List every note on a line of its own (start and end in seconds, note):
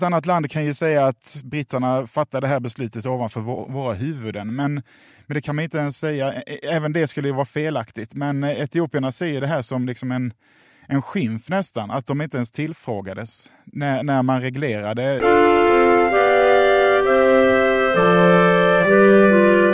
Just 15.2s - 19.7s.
15.20 15.67 D4
15.20 16.09 F4
15.20 16.11 A4
15.20 17.03 F5
15.67 16.13 C4
16.09 17.04 B3
16.09 17.91 G4
16.09 17.02 D5
17.04 17.94 C4
17.04 18.86 C5
17.04 17.95 E5
17.92 18.83 F3
17.92 18.83 A4
17.92 19.73 D5
18.83 19.73 G3
18.83 19.29 G4
18.83 19.73 B4
19.29 19.73 F4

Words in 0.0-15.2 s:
annat land kan ju säga att britterna fattade det här beslutet ovanför våra huvuden. Men, men det kan man inte ens säga. Även det skulle ju vara felaktigt. Men etiopierna ser det här som liksom en, en skymf nästan, att de inte ens tillfrågades när, när man reglerade